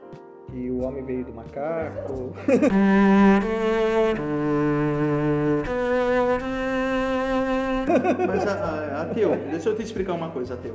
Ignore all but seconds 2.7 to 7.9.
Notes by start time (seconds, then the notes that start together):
2.70 G3
3.41 A3
4.16 D3
5.66 B3
6.40 C4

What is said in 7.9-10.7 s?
Mas, a, a, ateu, deixa eu te explicar uma coisa, ateu.